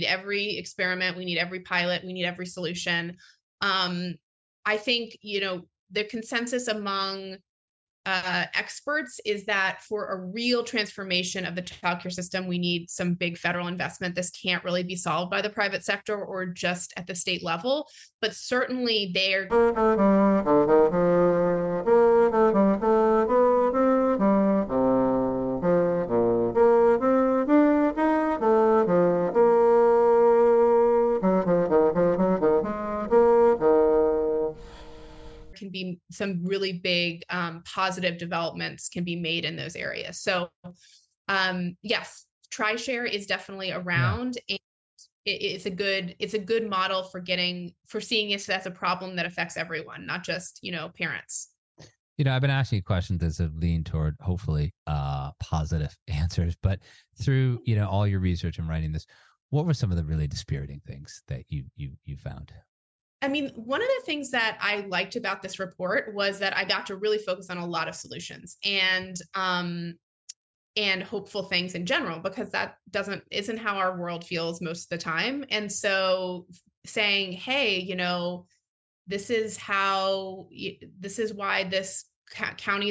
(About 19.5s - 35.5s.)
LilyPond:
\new Staff \with { instrumentName = "bassoon" } { \time 4/4 \tempo 4 = 128 ais8 a8 g4 d8 dis8 f4~ | f4 ais4 a8 g8 a4 | b4 c'4 g4 c4~ | c4 f4 ais,4 ais4 |
c'4 d'4 dis'4 a4 | f4 ais2.~ | ais4 fis8 f8 dis8 f8 fis8 dis8 | gis4 ais4 dis2 | }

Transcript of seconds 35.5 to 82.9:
can be some really big um, positive developments can be made in those areas. So, um, yes, TriShare is definitely around yeah. and it's a good it's a good model for getting for seeing this as a problem that affects everyone, not just, you know, parents. You know, I've been asking you questions that have leaned toward hopefully uh, positive answers, but through you know all your research and writing this, what were some of the really dispiriting things that you you you found? I mean, one of the things that I liked about this report was that I got to really focus on a lot of solutions. And um, and hopeful things in general because that doesn't isn't how our world feels most of the time and so saying hey you know this is how this is why this county